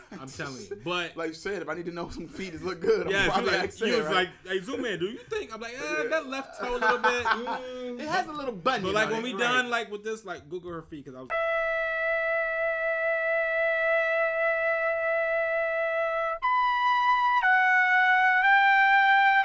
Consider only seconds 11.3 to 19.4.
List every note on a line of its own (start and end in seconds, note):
11.30 16.38 E5
16.41 17.42 B5
17.42 18.43 F#5
18.43 19.44 G5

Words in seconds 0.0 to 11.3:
I'm telling you, but like said, if I need to know some feet is look good, yeah, she was like, hey, zoom in. Do you think I'm like, eh, that left toe a little bit? It has a little bunny. But like when we done like with this, like Google her feet because I was